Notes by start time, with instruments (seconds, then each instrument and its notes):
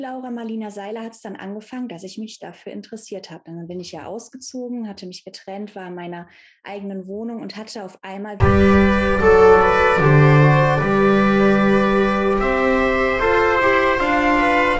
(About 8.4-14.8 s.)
8.40 double bass G3, trombone G4, viola B4, trumpet D5
9.20 double bass F#3, viola A4, trombone A4
9.61 viola B4
9.99 double bass D3, trombone G4, viola C5
10.41 trombone F#4
10.78 double bass G3, trombone G4, viola B4
12.39 double bass C4, viola C5, trumpet E5
13.19 double bass F4, trombone A4, trumpet C5
13.59 double bass E4, trombone G4
13.98 double bass D4, trombone F4, trumpet F5
14.39 viola B4